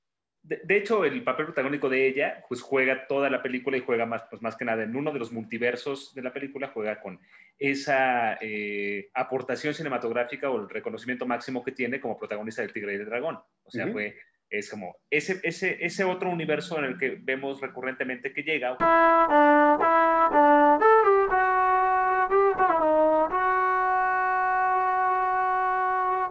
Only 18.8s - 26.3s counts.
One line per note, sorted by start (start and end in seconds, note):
18.80 19.29 E4
19.29 19.79 D4
19.81 20.31 E4
20.32 20.80 D4
20.80 21.03 A4
21.03 21.28 G4
21.30 22.30 F#4
22.30 22.55 G4
22.58 22.69 F#4
22.69 22.80 E4
22.80 23.30 D#4
23.30 26.30 F#4